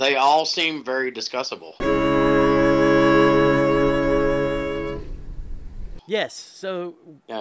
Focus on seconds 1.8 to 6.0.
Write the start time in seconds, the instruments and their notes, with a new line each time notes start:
1.80 cello C#3, viola G#3, violin E4 C#5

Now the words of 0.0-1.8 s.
they all seem very discussable.